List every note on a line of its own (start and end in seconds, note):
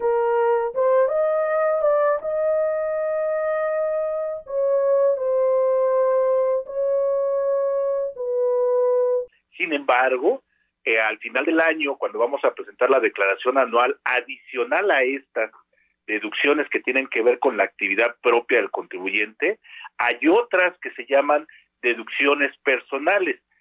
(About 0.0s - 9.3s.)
0.00 0.74 A#4
0.74 1.07 C5
1.07 1.81 D#5
1.81 2.19 D5
2.21 4.43 D#5
4.46 5.17 C#5
5.17 6.65 C5
6.66 8.14 C#5
8.15 9.27 B4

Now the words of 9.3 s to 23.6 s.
Sin embargo, eh, al final del año, cuando vamos a presentar la declaración anual adicional a estas deducciones que tienen que ver con la actividad propia del contribuyente, hay otras que se llaman deducciones personales